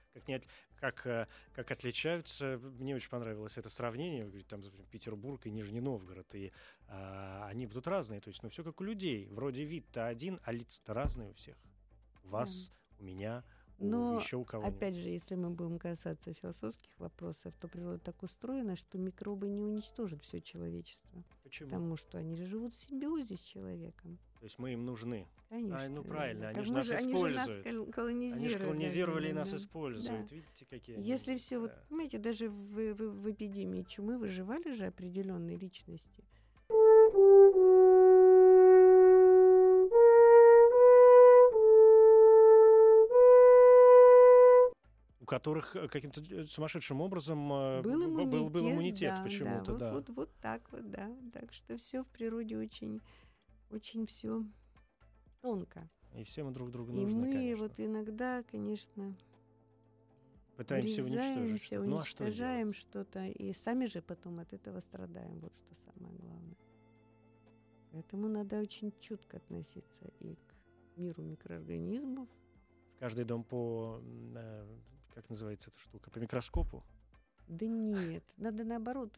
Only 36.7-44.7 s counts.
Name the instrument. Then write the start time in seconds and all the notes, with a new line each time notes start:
horn
36.70 A4
37.13 G4
37.51 F#4
39.91 A#4
40.71 B4
41.51 A4
43.10 B4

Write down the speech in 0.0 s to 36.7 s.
Как, не как, э, как отличаются, мне очень понравилось это сравнение, вы говорите, там, Петербург и Нижний Новгород, и а, они будут разные, то есть, ну, все как у людей. Вроде вид-то один, а лица-то разные у всех. У вас, у меня, Но, еще у кого-нибудь. Опять же, если мы будем касаться философских вопросов, то природа так устроена, что микробы не уничтожат все человечество, Почему? потому что они же живут в симбиозе с человеком. То есть мы им нужны. Конечно. ну, правильно, они Так же нас они же нас используют. кол- колонизировали. Они же колонизировали и да, нас да. используют. Видите, какие они- Если все, вот, Да. понимаете, даже в, в- в эпидемии чумы выживали же определенные личности.